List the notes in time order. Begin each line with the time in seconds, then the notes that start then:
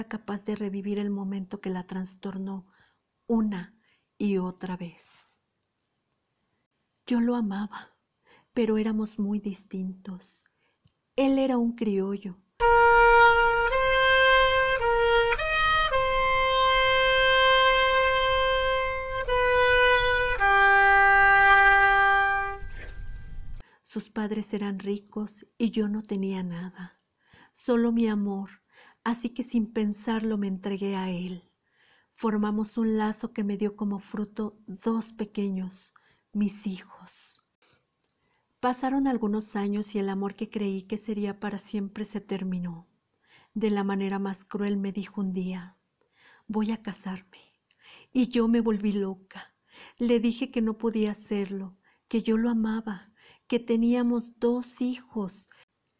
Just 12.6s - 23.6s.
12.60 A#4
13.71 C5
14.79 A#4
15.38 D#5
15.91 C5
19.27 B4
20.38 G4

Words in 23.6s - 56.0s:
sus padres eran ricos y yo no tenía nada, solo mi amor, así que sin pensarlo me entregué a él. Formamos un lazo que me dio como fruto dos pequeños, mis hijos. Pasaron algunos años y el amor que creí que sería para siempre se terminó. De la manera más cruel me dijo un día, voy a casarme. Y yo me volví loca. Le dije que no podía hacerlo, que yo lo amaba, que teníamos dos hijos,